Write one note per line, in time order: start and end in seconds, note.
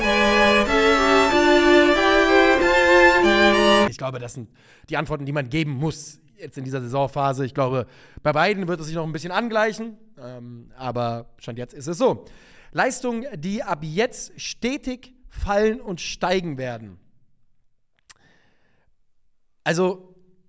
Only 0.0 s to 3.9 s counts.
0.00 0.66 G#3
0.00 0.67 B4
0.00 0.67 D5
0.00 0.65 G#5
0.65 1.31 C#4
0.65 0.97 A4
0.65 1.30 E5
0.65 1.94 A5
0.97 1.29 G4
1.30 1.94 D4
1.30 1.95 F4
1.30 2.27 D5
1.94 2.58 E4
1.94 2.55 G4
1.94 2.59 G5
2.28 3.22 C5
2.55 3.84 F4
2.55 3.24 A5
2.62 3.23 F4
3.22 3.87 G#3
3.22 3.87 D5
3.22 3.53 G5
3.53 3.85 A#5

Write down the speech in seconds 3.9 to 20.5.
Ich glaube, das sind die Antworten, die man geben muss jetzt in dieser Saisonphase. Ich glaube, bei beiden wird es sich noch ein bisschen angleichen, ähm, aber schon jetzt ist es so. Leistungen, die ab jetzt stetig fallen und steigen werden. Also